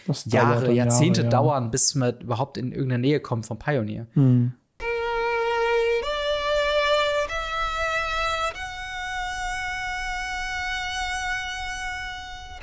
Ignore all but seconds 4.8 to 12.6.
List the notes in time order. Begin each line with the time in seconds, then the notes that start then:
4.80 A#4
6.02 D5
7.28 E5
8.54 F#5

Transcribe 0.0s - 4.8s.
Jahre, Jahrzehnte Jahre, ja. dauern, bis man überhaupt in irgendeine Nähe kommt vom Pioneer. Mhm.